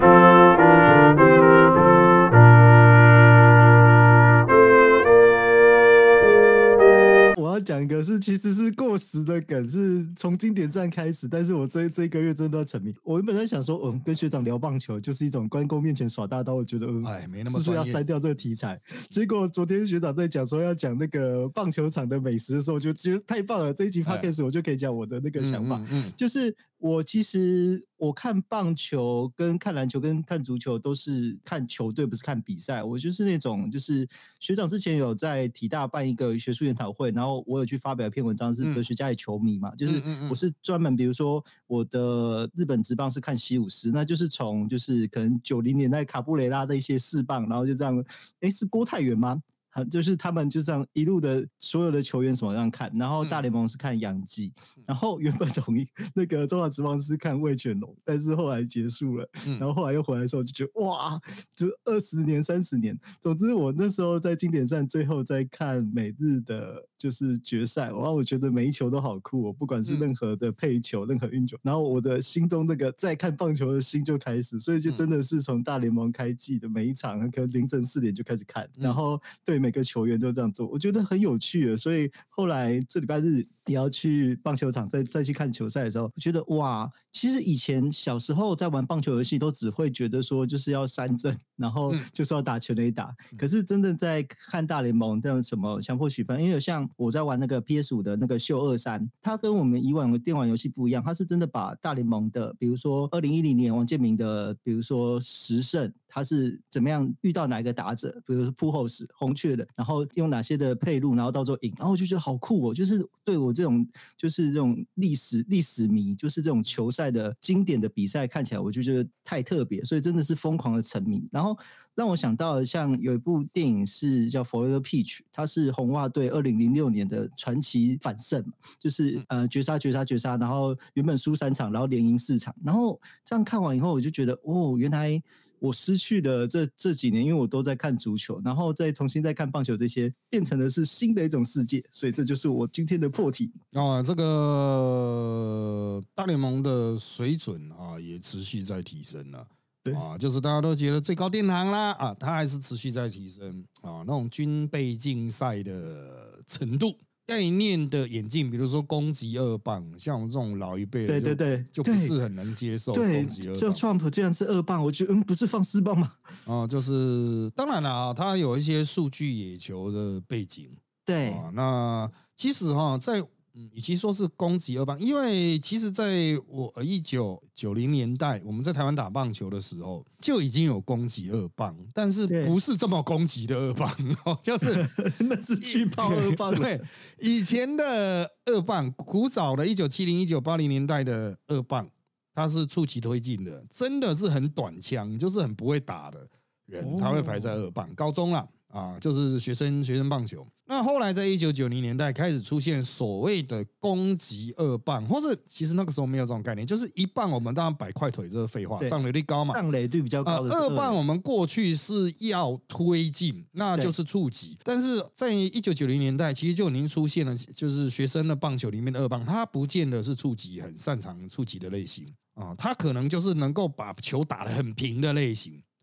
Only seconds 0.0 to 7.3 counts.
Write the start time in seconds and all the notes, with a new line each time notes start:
0.00 F3 C4 F4 A4
0.55 E3 D4 A#4
0.87 D3
1.16 E3 C4 G4 C5
1.41 A#4
1.73 F3 F4 A4
2.31 A#2 D4 A#4
4.47 A3 C4 C5
5.03 A#3 D5
6.21 G#3
6.75 G3 G4 D#5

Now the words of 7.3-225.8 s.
我要讲一个是其实是过时的梗，是从经典战开始，但是我这这一个月真的要沉迷。我原本在想说，嗯，跟学长聊棒球就是一种关公面前耍大刀，我觉得嗯，哎，没那么是不是要删掉这个题材？结果昨天学长在讲说要讲那个棒球场的美食的时候，我就觉得太棒了。这一集哎 podcast 我就可以讲我的那个想法，嗯嗯嗯 就是我其实我看棒球、跟看篮球、跟看足球都是看球队，不是看比赛。我就是那种，就是学长之前有在体大办一个学术研讨会，然后我有去发表一篇文章，是哲学家与球迷嘛，就是我是专门，比如说我的日本职棒是看西武师，那就是从就是可能九零年代卡布雷拉的一些四棒，然后就这样，诶，是郭泰源吗？啊，就是他们就这样一路的所有的球员什么样看，然后大联盟是看洋基，然后原本统一那个中华职棒是看魏全龙，但是后来结束了，嗯。然后后来又回来的时候就觉得哇，就二十年、三十年，总之我那时候在经典赛最后在看美日的就是决赛，然后我觉得每一球都好酷哦，不管是任何的配球、任何运球，然后我的心中那个在看棒球的心就开始，所以就真的是从大联盟开季的每一场，可能凌晨四点就开始看，然后对每每个球员都这样做，我觉得很有趣的，所以后来这礼拜日也要去棒球场再再去看球赛的时候，我觉得哇，其实以前小时候在玩棒球游戏都只会觉得说就是要三振，然后就是要打全垒打。可是真的在看大联盟这样什么强迫取分，因为像我在玩那个 PS 五的那个秀二三，它跟我们以往的电玩游戏不一样，它是真的把大联盟的，比如说二零一零年王建民的，比如说十胜，他是怎么样遇到哪一个打者，比如说扑后史红雀的，然后用哪些的配路，然后到最后赢，然后我就觉得好酷哦，就是对我这种 就是这种历史历史迷，就是这种球赛的经典的比赛看起来，我就觉得太特别，所以真的是疯狂的沉迷。然后 让我想到像有一部电影是叫《Forever Peach》，它是红袜队二零零六年的传奇反胜，就是呃绝杀绝杀绝杀，然后原本输三场，然后连赢四场，然后这样看完以后，我就觉得哦，原来。我失去了这这几年，因为我都在看足球，然后再重新再看棒球，这些变成的是新的一种世界，所以这就是我今天的破题啊。这个大联盟的水准啊，也持续在提升了。对啊，就是大家都觉得最高殿堂啦啊，它还是持续在提升啊。那种军备竞赛的程度。概念的眼镜，比如说攻击二棒，像我们这种老一辈的，对对对，就不是很能接受攻击二棒。就 Trump 这样是二棒，我觉得嗯，不是放四棒吗？啊，就是当然了啊，他有一些数据野球的背景。对啊，那其实哈，在。嗯，与其说是攻击二棒，因为其实在我一九九零年代，我们在台湾打棒球的时候就已经有攻击二棒，但是不是这么攻击的二棒哦，就是那是巨炮二棒。对，以前的二棒，古早的一九七零、一九八零年代的二棒，它是触及推进的，真的是很短枪，就是很不会打的人，他会排在二棒。高中了。啊，就是学生学生棒球。那后来在一九九零年代开始出现所谓的攻击二棒，或是其实那个时候没有这种概念，就是一棒我们当然摆快腿，这是废话，上垒率高嘛，上垒率比较高。二棒我们过去是要推进，那就是触及。但是在一九九零年代，其实就已经出现了，就是学生的棒球里面的二棒，他不见得是触及很擅长触及的类型啊，他可能就是能够把球打得很平的类型，